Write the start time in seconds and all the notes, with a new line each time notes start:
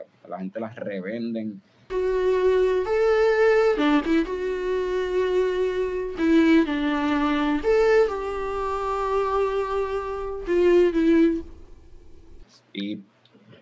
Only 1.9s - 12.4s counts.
1.90 F#4
2.85 A4
3.77 D4
4.05 E4
4.25 F#4
6.18 E4
6.66 D4
7.63 A4
8.08 G4
10.46 F4
10.93 E4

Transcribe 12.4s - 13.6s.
y